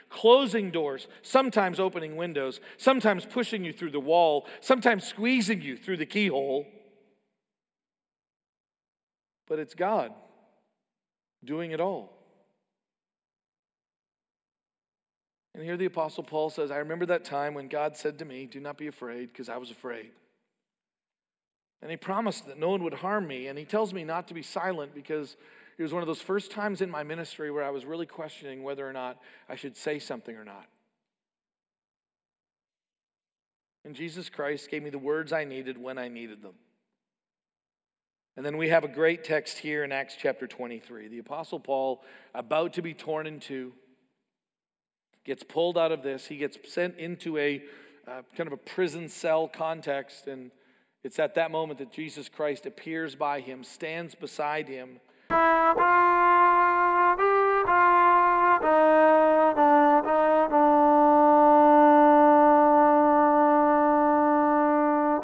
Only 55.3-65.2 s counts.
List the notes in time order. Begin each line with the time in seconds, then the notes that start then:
55.30 E4
55.78 F4
57.18 G4
57.66 F4
58.62 D#4
59.56 D4
60.04 D#4
60.50 D4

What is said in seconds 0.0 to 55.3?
closing doors, sometimes opening windows, sometimes pushing you through the wall, sometimes squeezing you through the keyhole. But it's God doing it all. And here the Apostle Paul says, I remember that time when God said to me, Do not be afraid, because I was afraid. And he promised that no one would harm me. And he tells me not to be silent because it was one of those first times in my ministry where I was really questioning whether or not I should say something or not. And Jesus Christ gave me the words I needed when I needed them. And then we have a great text here in Acts chapter 23. The Apostle Paul, about to be torn in two, gets pulled out of this. He gets sent into a uh, kind of a prison cell context. And it's at that moment that Jesus Christ appears by him, stands beside him,